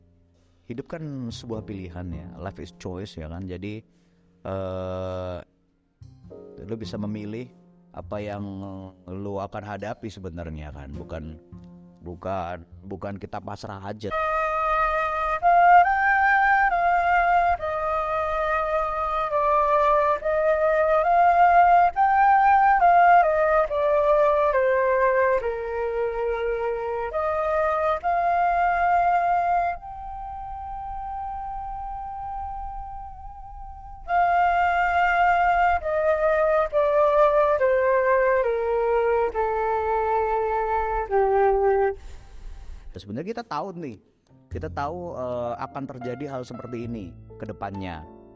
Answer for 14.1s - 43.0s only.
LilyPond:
\new Staff \with { instrumentName = "flute" } { \time 4/4 \tempo 4 = 69 dis''4. f''8 g''4 f''4 | dis''2 d''4 dis''4 | f''4 g''4 f''8 dis''8 d''4 | c''4 ais'2 dis''4 |
f''2 g''2~ | g''2. f''4~ | f''4 dis''4 d''4 c''4 | ais'4 a'2 g'4 | }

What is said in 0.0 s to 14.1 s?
hidup kan sebuah pilihan ya. Life is choice ya kan. Jadi uh, lo bisa memilih apa yang lo akan hadapi sebenarnya kan. Bukan bukan bukan kita pasrah aja.